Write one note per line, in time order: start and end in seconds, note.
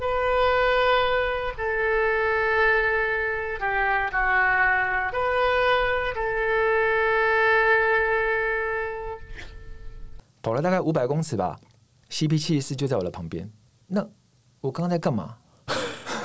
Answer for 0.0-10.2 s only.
0.00 1.53 B4
1.58 3.60 A4
3.60 4.10 G4
4.11 5.12 F#4
5.12 6.14 B4
6.14 9.19 A4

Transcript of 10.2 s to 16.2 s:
跑了大概五百公尺吧。CP 七十四就在我的旁边。那我刚刚在干嘛？